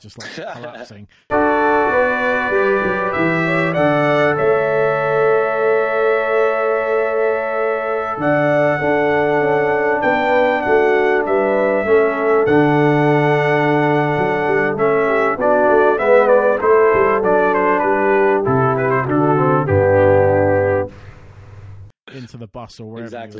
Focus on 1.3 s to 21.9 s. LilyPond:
<<
  \new Staff \with { instrumentName = "trumpet" } { \time 4/4 \tempo 4 = 98 d''2. e''4 | fis''4 e''2.~ | e''2.~ e''16 fis''8.~ | fis''2~ fis''16 g''4 fis''8.~ |
fis''16 e''2 fis''4.~ fis''16~ | fis''2 e''4 d''4 | e''8 d''8 c''4 d''8 c''8 b'4 | a'8 b'16 c''16 a'4 g'2 | }
  \new Staff \with { instrumentName = "horn" } { \time 4/4 a'4 b'2~ b'8 cis''8 | d''4 cis''2.~ | cis''2.~ cis''16 d''8.~ | d''16 a'2 b'4 fis'8.~ |
fis'16 b'4 a'2~ a'8.~ | a'2~ a'8 g'8 fis'4 | b'4 a'2 g'4~ | g'4 fis'4 d'2 | }
  \new Staff \with { instrumentName = "trombone" } { \time 4/4 fis'2 g'2 | a'1~ | a'1~ | a'16 d'2.~ d'8.~ |
d'4~ d'16 cis'4 d'4.~ d'16~ | d'2 cis'4 d'4 | b4 e'4 d'2 | e'4 d'8 c'8 b2 | }
  \new Staff \with { instrumentName = "tuba" } { \time 4/4 d'4 b4 g8 fis8 e4 | d4 a2.~ | a2.~ a16 d8.~ | d16 d'4 cis'4 b4 a8.~ |
a16 g4 a4 d4.~ d16~ | d4 fis8 g8 a4 b8 a8 | gis4 a8 g8 fis4 g4 | c4 d4 g,2 | }
>>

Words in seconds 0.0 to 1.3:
just like collapsing